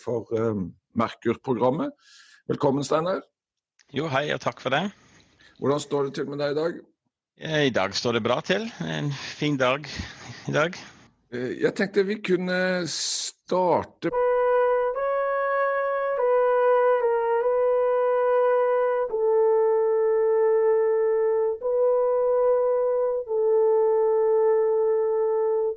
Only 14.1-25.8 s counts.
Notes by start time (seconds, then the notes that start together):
14.11 B4
14.94 C#5
16.18 B4
17.01 A#4
17.42 B4
19.10 A4
21.61 B4
23.27 A4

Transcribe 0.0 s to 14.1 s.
for uh, Merkur-programmet. Velkommen, Steinar. Jo, hei og takk for det. Hvordan står det til med deg i dag? I dag står det bra til. En fin dag i dag. Eh, jeg tenkte vi kunne starte